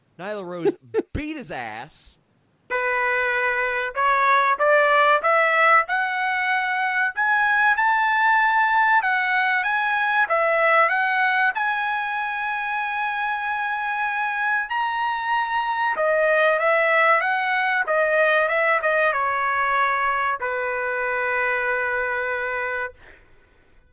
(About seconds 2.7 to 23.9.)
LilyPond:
\new Staff \with { instrumentName = "trumpet" } { \time 4/4 \tempo 4 = 95 b'2 cis''4 d''4 | e''4 fis''2 gis''4 | a''2 fis''4 gis''4 | e''4 fis''4 gis''2~ |
gis''2. ais''4~ | ais''4 dis''4 e''4 fis''4 | dis''4 e''8 dis''8 cis''2 | b'1 | }